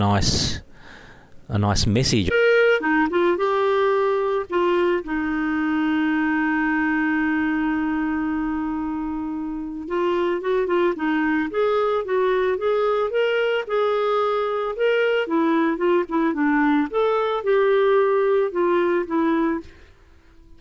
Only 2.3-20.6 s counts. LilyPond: \new Staff \with { instrumentName = "clarinet" } { \time 4/4 \tempo 4 = 111 ais'4 dis'8 f'8 g'2 | f'4 dis'2.~ | dis'1~ | dis'2 f'4 fis'8 f'8 |
dis'4 gis'4 fis'4 gis'4 | ais'4 gis'2 ais'4 | e'4 f'8 e'8 d'4 a'4 | g'2 f'4 e'4 | }